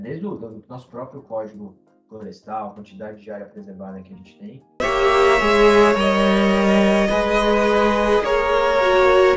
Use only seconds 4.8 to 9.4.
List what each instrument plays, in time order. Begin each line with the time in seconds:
4.80 cello A#3, viola G4, violin C#5 E5
5.39 cello G#3, viola G#4
5.94 cello G3, viola A#4, violin D#5
7.09 cello G#3, viola G#4, violin B4
8.19 cello A#3, violin A#4 C#5
8.81 viola F#4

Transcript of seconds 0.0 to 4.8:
Desde o nosso próprio código florestal, a quantidade de área preservada que a gente tem,